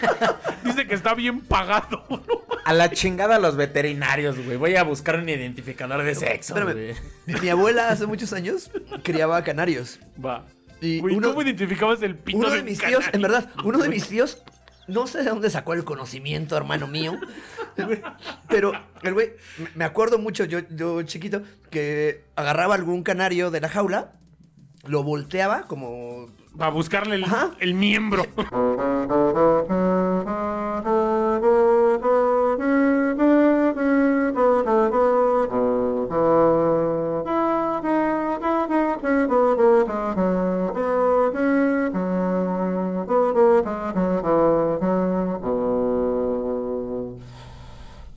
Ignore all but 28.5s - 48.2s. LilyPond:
\new Staff \with { instrumentName = "bassoon" } { \time 4/4 \tempo 4 = 103 b,8 cis8 d8 e8 fis4 gis4 | a4 ais4 b4 cis'4 | d'4 cis'4 b8 a8 b4 | b,4 e2 e'4 |
dis'4 e'8 dis'8 cis'8 b8 ais8 gis8 | fis4 b4 cis'4 fis4~ | fis4 b8 ais8 gis8 fis8 e4 | fis4 b,2. | }